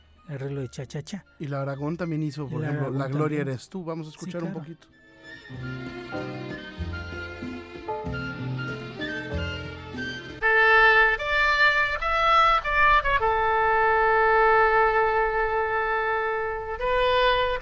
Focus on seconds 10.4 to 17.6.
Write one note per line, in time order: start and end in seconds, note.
10.41 11.18 A4
11.18 11.98 D5
12.00 12.60 E5
12.64 13.03 D5
13.03 13.20 C#5
13.20 16.79 A4
16.79 17.59 B4